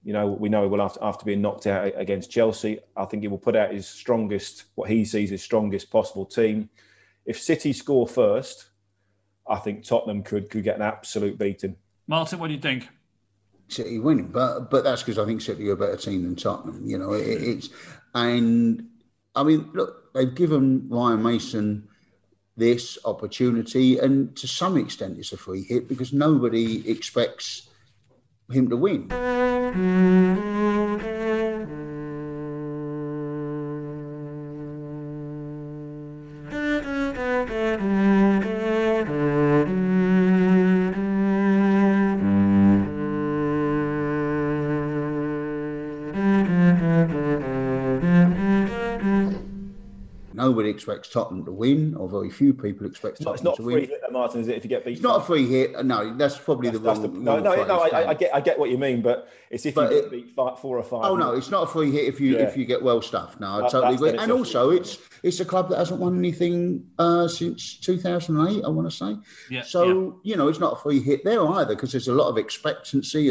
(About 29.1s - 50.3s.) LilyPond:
\new Staff \with { instrumentName = "cello" } { \time 4/4 \tempo 4 = 95 b4 fis4 gis4 a4 | d1~ | d2.~ d8. d'16~ | d'16 cis'8 b8 a8 g4 a4 d16~ |
d8. fis2 g4~ g16~ | g8. g,4 d2~ d16~ | d2. g8 f8 | e8 d8 c4 f8 g8 ais8 g8 | }